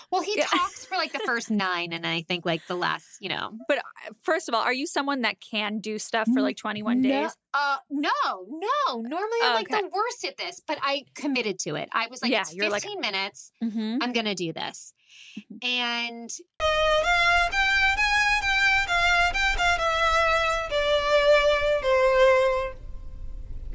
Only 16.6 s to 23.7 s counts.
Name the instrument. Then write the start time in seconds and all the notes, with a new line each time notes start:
violin
16.60 D#5
17.03 F5
17.52 G5
17.96 G#5
18.41 G5
18.87 F5
19.33 G5
19.57 F5
19.78 E5
20.70 D5
21.82 C5